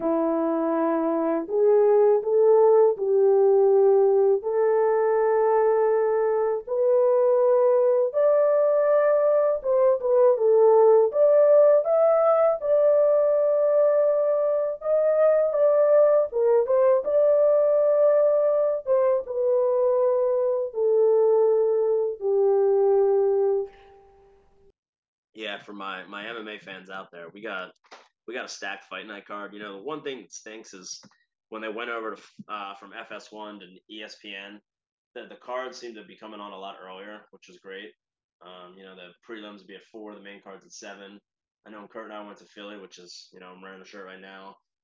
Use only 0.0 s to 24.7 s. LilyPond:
\new Staff \with { instrumentName = "horn" } { \time 4/4 \tempo 4 = 81 e'2 gis'4 a'4 | g'2 a'2~ | a'4 b'2 d''4~ | d''4 c''8 b'8 a'4 d''4 |
e''4 d''2. | dis''4 d''4 ais'8 c''8 d''4~ | d''4. c''8 b'2 | a'2 g'2 | }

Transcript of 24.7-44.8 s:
yeah, for my my MMA fans out there, we got we got a stacked fight night card. You know, the one thing that stinks is when they went over to uh, from FS1 to ESPN, the the cards seemed to be coming on a lot earlier, which is great. Um, you know, the prelims would be at four, the main cards at seven. I know Kurt and I went to Philly, which is you know I'm wearing the shirt right now.